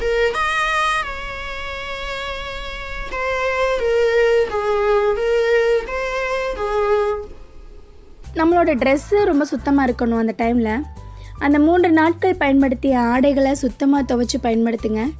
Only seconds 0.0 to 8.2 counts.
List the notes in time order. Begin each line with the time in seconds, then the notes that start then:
0.00 A#4
0.34 D#5
1.03 C#5
3.11 C5
3.79 A#4
4.49 G#4
5.16 A#4
5.87 C5
6.55 G#4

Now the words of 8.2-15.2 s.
நம்மளோட ட்ரெஸ்ஸு ரொம்ப சுத்தமாக இருக்கணும் அந்த டைமில் அந்த மூன்று நாட்கள் பயன்படுத்திய ஆடைகளை சுத்தமாக துவைச்சு பயன்படுத்துங்க.